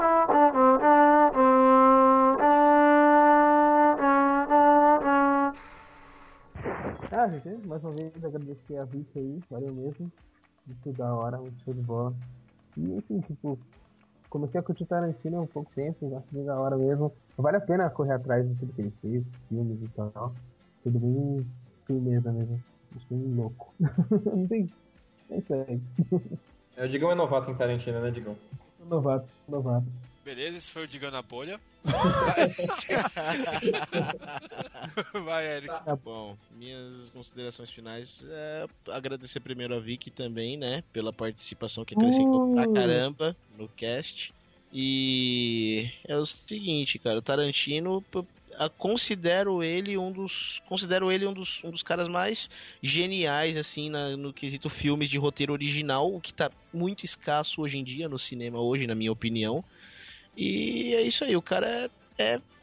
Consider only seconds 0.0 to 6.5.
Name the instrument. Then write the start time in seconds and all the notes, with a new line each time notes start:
trombone
0.00 E4
0.32 D4
0.53 C4
0.80 D4
1.33 C4
2.39 D4
3.97 C#4
4.48 D4
5.01 C#4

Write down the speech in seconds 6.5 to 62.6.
Ah, gente, mais uma vez agradecer a Vicky aí, valeu mesmo. Muito da hora, muito show de bola. E enfim, tipo, comecei a curtir Tarantino há um pouco tempo, acho bem da hora mesmo. Vale a pena correr atrás de tudo que ele fez, filmes e tal. Tudo bem firmeza mesmo. Acho bem louco. Não tem. É isso aí. É, O Digão é novato em Tarantino, né, Digão? Novato, novato. Beleza, esse foi o Digão na bolha. Vai, Eric. Tá bom, minhas considerações finais é agradecer primeiro a Vicky também, né, pela participação que acrescentou pra Uh. caramba no cast. E é o seguinte, cara, o Tarantino considero ele um dos considero ele um dos, um dos caras mais geniais assim na- no quesito filmes de roteiro original, o que tá muito escasso hoje em dia no cinema hoje, na minha opinião. E é isso aí, o cara é, é